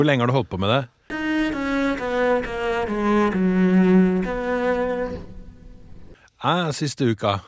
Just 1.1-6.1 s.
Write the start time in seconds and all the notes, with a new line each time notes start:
1.10 D#4
1.52 C#4
1.98 B3
2.45 A#3
2.87 G#3
3.33 F#3
4.24 B3